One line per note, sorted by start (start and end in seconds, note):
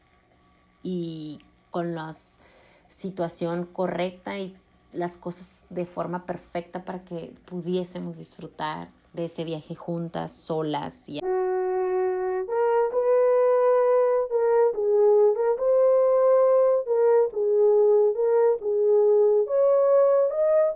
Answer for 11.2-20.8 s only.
11.21 12.48 F#4
12.48 12.90 A#4
12.92 14.30 B4
14.30 14.73 A#4
14.74 15.35 G#4
15.35 15.57 A#4
15.58 16.86 C5
16.86 17.29 A#4
17.32 18.14 G#4
18.14 18.57 A#4
18.61 19.46 G#4
19.46 20.30 C#5
20.30 20.73 D#5